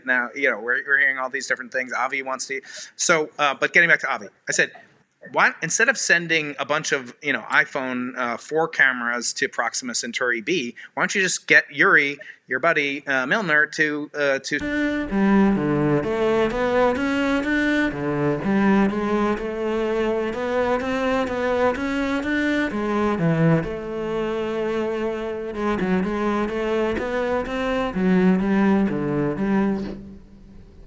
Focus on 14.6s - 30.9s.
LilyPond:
\new Staff \with { instrumentName = "cello" } { \time 4/4 \tempo 4 = 126 d'4 g4 d4 a4 | b4 cis'4 d'4 d4 | g4 gis4 a2 | b4 c'4 b4 cis'4 |
d'4 gis4 e4 a4~ | a2. gis8 fis8 | gis4 a4 b4 c'4 | fis4 g4 d4 g4 | }